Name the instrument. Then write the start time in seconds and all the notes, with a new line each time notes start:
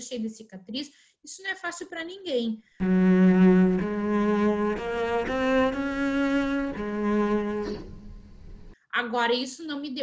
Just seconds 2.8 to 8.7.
cello
2.80 F#3
3.80 G#3
4.77 A#3
5.27 C4
5.73 C#4
6.75 G#3